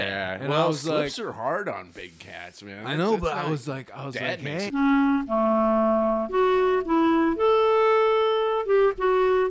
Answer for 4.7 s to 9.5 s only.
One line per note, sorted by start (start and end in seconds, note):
4.70 5.23 C#4
5.27 6.29 A3
6.29 6.82 F#4
6.85 7.36 E4
7.36 8.66 A4
8.66 8.92 G4
8.98 9.50 F#4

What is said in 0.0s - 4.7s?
Yeah. And well, I was slips like- are hard on big cats, man. I know, That's- but that's I was like, I was Dad like, makes hey.